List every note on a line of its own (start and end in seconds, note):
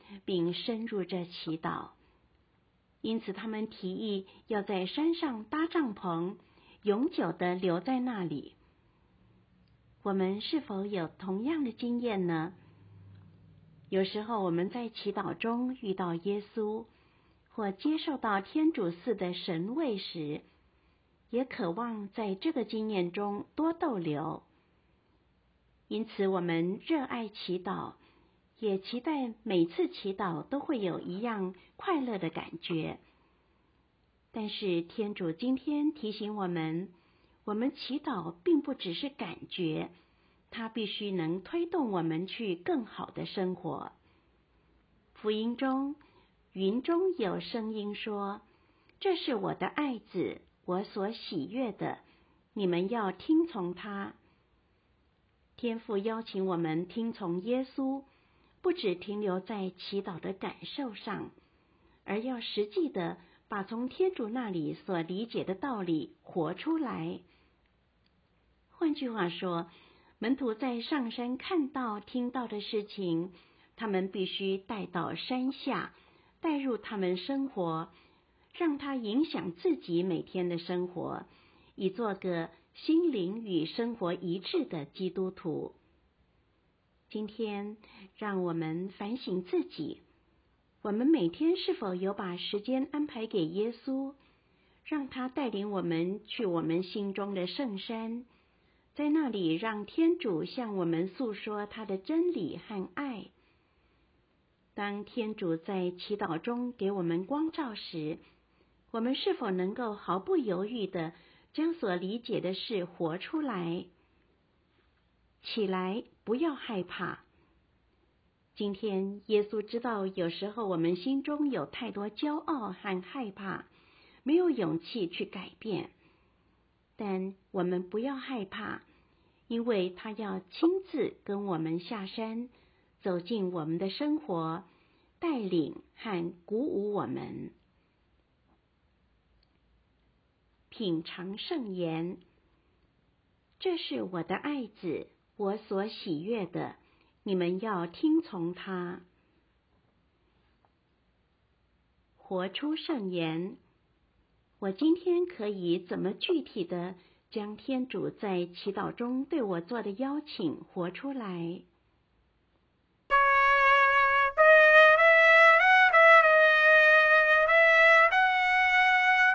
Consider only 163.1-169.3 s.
163.10 164.34 C#5
164.37 164.97 D#5
164.97 165.59 E5
165.59 165.90 F#5
165.92 166.22 E5
166.22 167.47 D#5
167.47 168.09 E5
168.11 169.34 F#5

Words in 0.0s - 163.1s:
并深入这祈祷。因此，他们提议要在山上搭帐篷，永久的留在那里。我们是否有同样的经验呢？有时候我们在祈祷中遇到耶稣，或接受到天主寺的神位时，也渴望在这个经验中多逗留，因此我们热爱祈祷，也期待每次祈祷都会有一样快乐的感觉。但是天主今天提醒我们，我们祈祷并不只是感觉，它必须能推动我们去更好的生活。福音中，云中有声音说：“这是我的爱子。”我所喜悦的，你们要听从他。天父邀请我们听从耶稣，不只停留在祈祷的感受上，而要实际的把从天主那里所理解的道理活出来。换句话说，门徒在上山看到、听到的事情，他们必须带到山下，带入他们生活。让它影响自己每天的生活，以做个心灵与生活一致的基督徒。今天，让我们反省自己：我们每天是否有把时间安排给耶稣，让他带领我们去我们心中的圣山，在那里让天主向我们诉说他的真理和爱。当天主在祈祷中给我们光照时，我们是否能够毫不犹豫地将所理解的事活出来？起来，不要害怕。今天，耶稣知道有时候我们心中有太多骄傲和害怕，没有勇气去改变。但我们不要害怕，因为他要亲自跟我们下山，走进我们的生活，带领和鼓舞我们。品尝圣言，这是我的爱子，我所喜悦的，你们要听从他。活出圣言。我今天可以怎么具体的将天主在祈祷中对我做的邀请活出来？